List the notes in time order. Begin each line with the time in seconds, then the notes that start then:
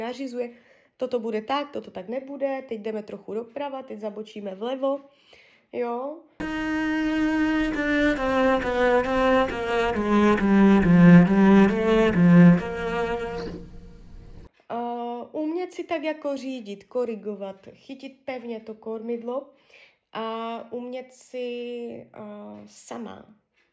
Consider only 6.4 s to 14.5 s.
6.40 D#4
7.74 D4
8.16 C4
8.63 B3
9.04 C4
9.50 A#3
9.94 G#3
10.38 G3
10.83 F3
11.25 G3
11.69 A3
12.14 F3
12.58 A#3